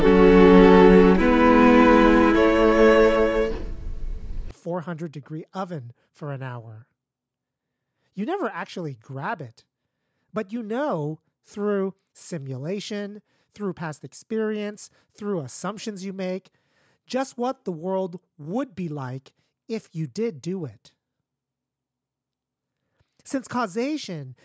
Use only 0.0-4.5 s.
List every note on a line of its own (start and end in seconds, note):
0.00 1.19 F#3
0.00 1.19 C#4
0.00 1.15 F#4
0.00 1.15 A4
1.15 2.35 G#3
1.15 2.32 B3
1.15 3.46 E4
1.15 2.34 B4
2.32 3.48 A3
2.32 3.51 A3
2.32 3.50 C#5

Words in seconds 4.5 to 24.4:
400 degree oven for an hour? You never actually grab it, but you know through simulation, through past experience, through assumptions you make, just what the world would be like if you did do it. Since causation